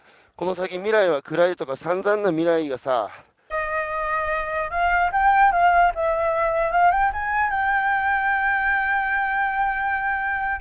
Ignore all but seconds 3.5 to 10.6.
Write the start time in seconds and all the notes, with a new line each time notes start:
3.50 D#5
4.70 F5
5.12 G5
5.52 F5
5.94 E5
6.71 F5
6.91 G5
7.12 G#5
7.50 G5